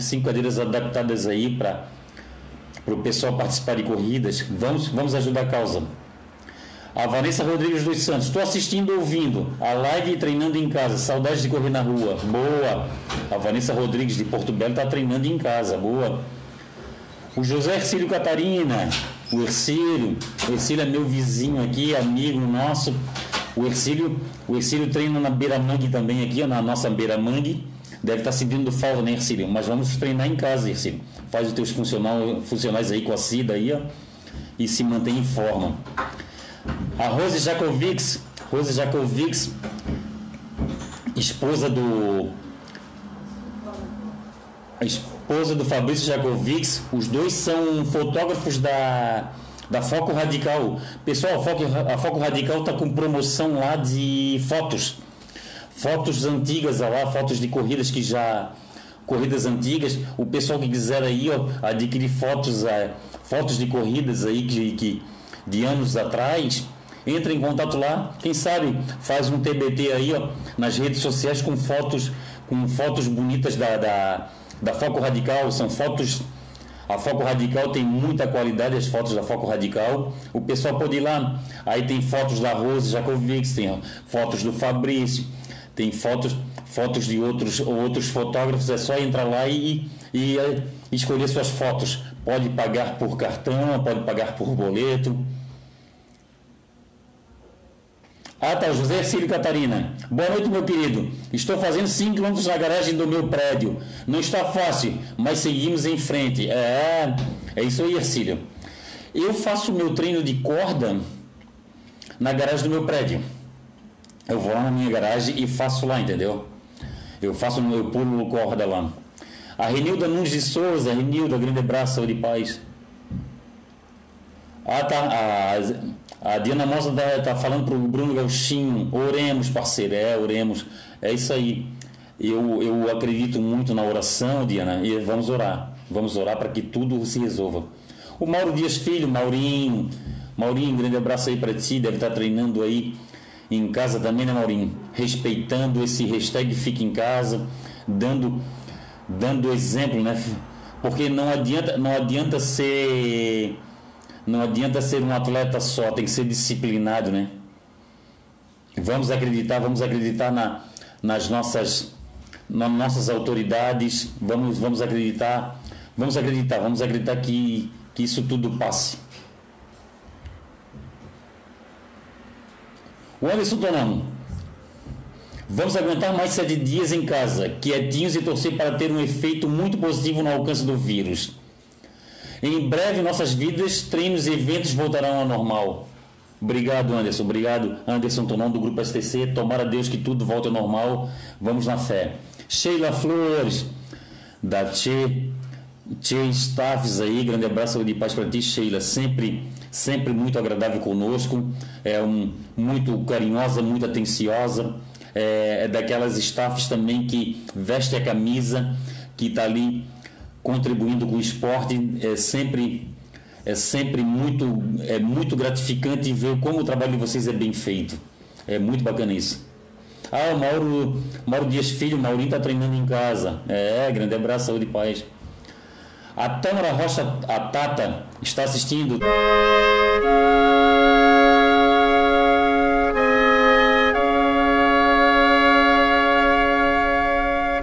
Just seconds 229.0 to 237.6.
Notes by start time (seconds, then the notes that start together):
229.00 G#3 G#4 C5 D#5
230.00 C#4 C#5 F5
232.93 C4 D#5 G#5
233.93 C#4 C#5 F5